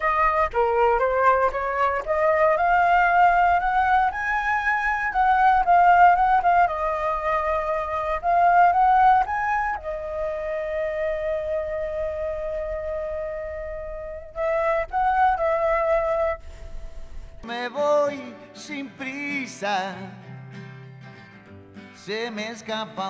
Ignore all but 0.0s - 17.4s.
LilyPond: \new Staff \with { instrumentName = "flute" } { \time 4/4 \tempo 4 = 117 dis''4 ais'4 c''4 cis''4 | dis''4 f''2 fis''4 | gis''2 fis''4 f''4 | fis''8 f''8 dis''2. |
f''4 fis''4 gis''4 dis''4~ | dis''1~ | dis''1 | e''4 fis''4 e''2 | }